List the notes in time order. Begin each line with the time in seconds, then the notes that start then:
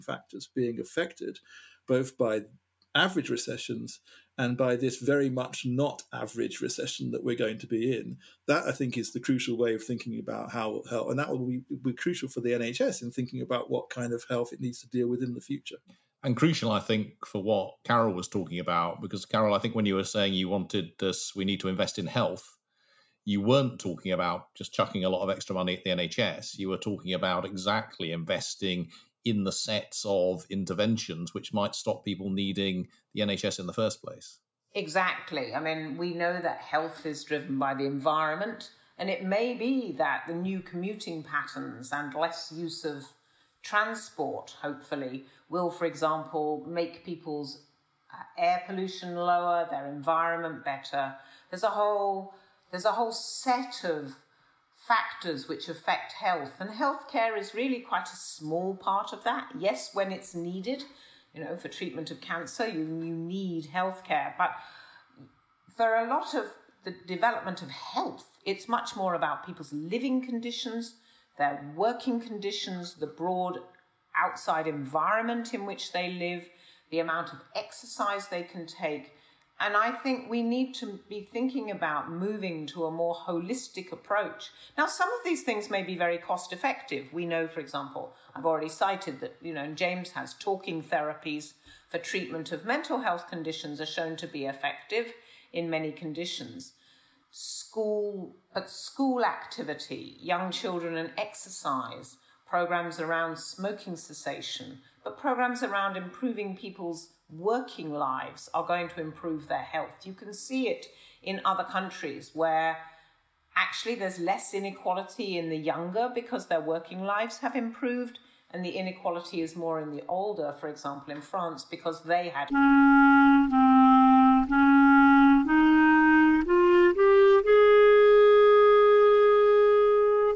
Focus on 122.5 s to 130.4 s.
122.50 C#4
123.48 C4
124.47 C#4
125.45 D#4
126.45 F4
126.94 G4
127.43 G#4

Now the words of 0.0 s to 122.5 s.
factors being affected both by average recessions and by this very much not average recession that we're going to be in. That I think is the crucial way of thinking about how health, and that will be, be crucial for the NHS in thinking about what kind of health it needs to deal with in the future. And crucial, I think, for what Carol was talking about, because Carol, I think when you were saying you wanted this, we need to invest in health, you weren't talking about just chucking a lot of extra money at the NHS. You were talking about exactly investing in the sets of interventions which might stop people needing the NHS in the first place. Exactly. I mean, we know that health is driven by the environment, and it may be that the new commuting patterns and less use of transport, hopefully, will, for example, make people's uh, air pollution lower, their environment better. There's a whole there's a whole set of factors which affect health, and healthcare is really quite a small part of that. Yes, when it's needed, you know, for treatment of cancer, you, you need healthcare, but for a lot of the development of health, it's much more about people's living conditions, their working conditions, the broad outside environment in which they live, the amount of exercise they can take. And I think we need to be thinking about moving to a more holistic approach. Now, some of these things may be very cost effective. We know, for example, I've already cited that, you know, James has talking therapies for treatment of mental health conditions are shown to be effective in many conditions. School, but school activity, young children and exercise, programs around smoking cessation, but programs around improving people's working lives are going to improve their health. You can see it in other countries where actually there's less inequality in the younger because their working lives have improved and the inequality is more in the older for example in france because they had